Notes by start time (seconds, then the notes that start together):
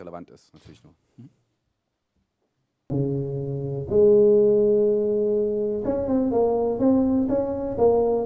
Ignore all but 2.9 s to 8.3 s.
2.90 C#3
3.89 G#3
5.84 C#4
6.07 C4
6.31 A#3
6.79 C4
7.28 C#4
7.77 A#3